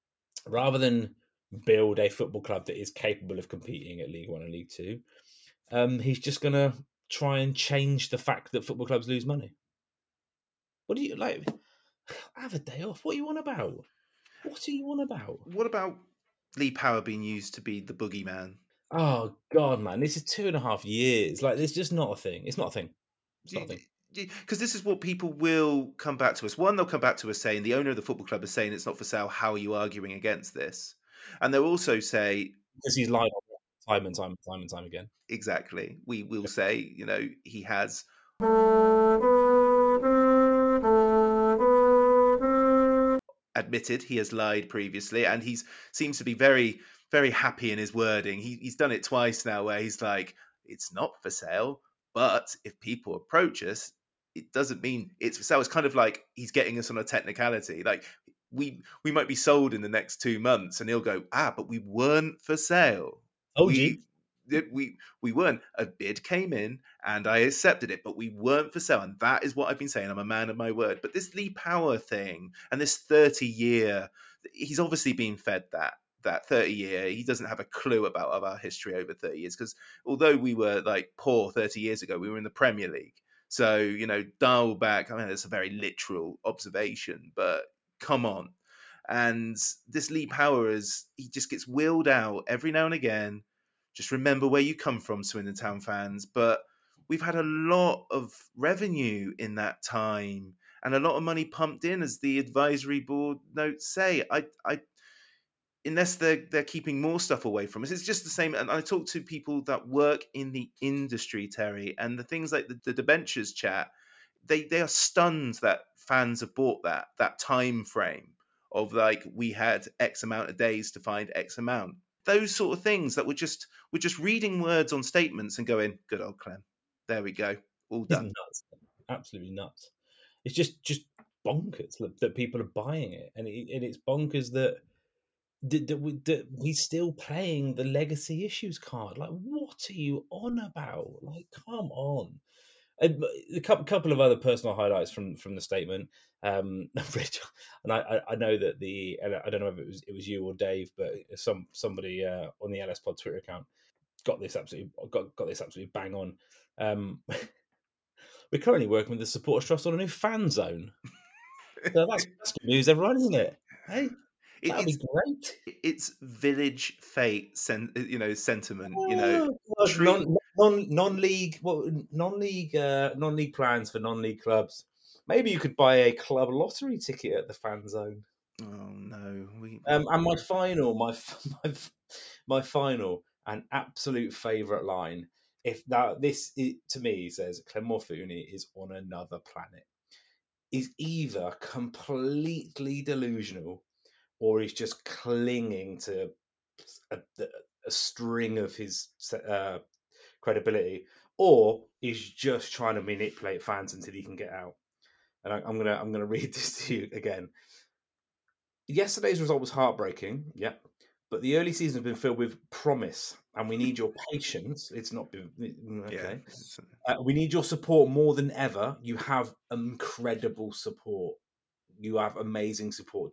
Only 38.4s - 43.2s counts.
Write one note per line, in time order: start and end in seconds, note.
38.40 39.19 A3
39.19 39.99 B3
40.01 40.81 C4
40.81 41.57 A3
41.57 42.37 B3
42.39 43.19 C4